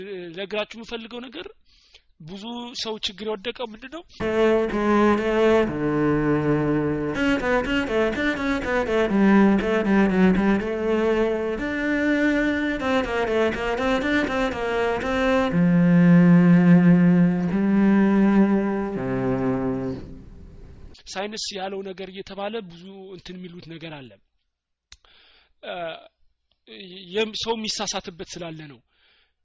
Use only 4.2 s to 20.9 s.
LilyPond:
\new Staff \with { instrumentName = "cello" } { \time 4/4 \tempo 4 = 122 a4 gis4 a4 d4~ | d2 cis'8 b8 cis'8 a8 | d'8 cis'8 b8 a8 g4 a8 g8 | fis8 g8 a2 d'4~ |
d'4. c'8 ais8 a8 ais8 c'8 | d'8 c'8 ais4 c'4 f4~ | f2. g4~ | g2 c2 | }